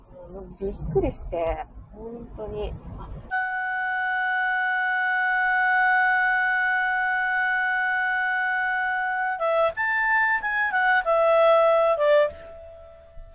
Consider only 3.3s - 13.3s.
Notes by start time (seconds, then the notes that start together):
3.30 F#5
9.39 E5
9.76 A5
10.41 G#5
10.71 F#5
11.04 E5
11.97 D5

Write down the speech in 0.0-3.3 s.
びっくりして、本当に、あ、